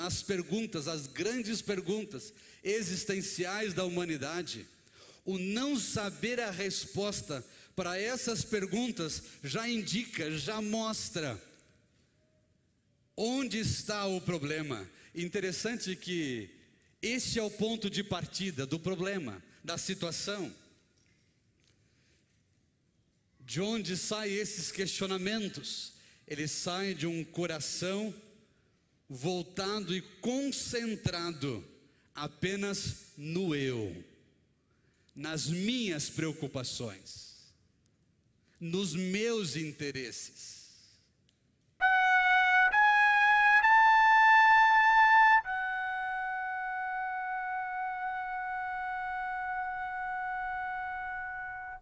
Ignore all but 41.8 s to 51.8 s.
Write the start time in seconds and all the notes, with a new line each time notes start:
41.80 F#5
42.71 G#5
43.62 A5
45.43 F#5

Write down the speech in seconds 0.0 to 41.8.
as perguntas, as grandes perguntas existenciais da humanidade, o não saber a resposta para essas perguntas já indica, já mostra onde está o problema. Interessante que esse é o ponto de partida do problema, da situação. De onde saem esses questionamentos? Eles saem de um coração voltado e concentrado apenas no eu, nas minhas preocupações, nos meus interesses.